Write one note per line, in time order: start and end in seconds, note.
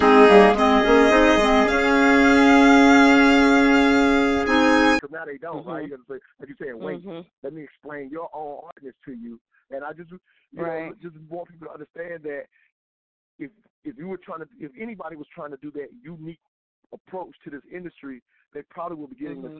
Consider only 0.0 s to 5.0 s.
0.00 0.28 G#3
0.00 0.28 C4
0.00 0.54 D#4
0.00 0.55 G#4
0.28 0.52 G3
0.28 0.56 A#3
0.52 0.80 G#3
0.52 0.83 C4
0.52 4.99 G#4
0.52 1.68 D#5
0.83 1.10 A#3
0.83 1.10 C#4
1.10 1.36 C4
1.10 1.38 D#4
1.36 1.64 G#3
1.36 1.65 C4
1.65 4.43 C#4
1.65 4.45 C#4
1.65 4.45 F5
4.45 4.99 C4
4.45 4.99 D#4
4.45 4.99 G#5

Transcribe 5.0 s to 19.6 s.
Because now they don't, right? Mhm. You say, like you saying, wait, Mhm. let me explain your own ordinance to you. And I just, you know, just want people to understand that if if you were trying to, if anybody was trying to do that unique approach to this industry, they probably will be getting Mhm.